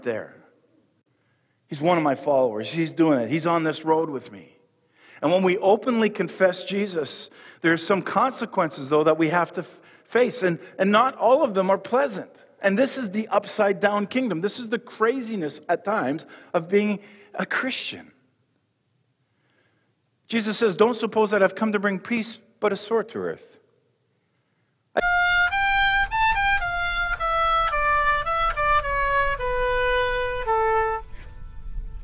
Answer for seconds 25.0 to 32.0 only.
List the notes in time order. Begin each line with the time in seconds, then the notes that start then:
25.00 F5
25.51 G5
26.11 A5
26.35 G5
26.60 F5
27.19 E5
27.71 D5
28.25 E5
28.56 D5
28.82 C#5
29.38 B4
30.46 A4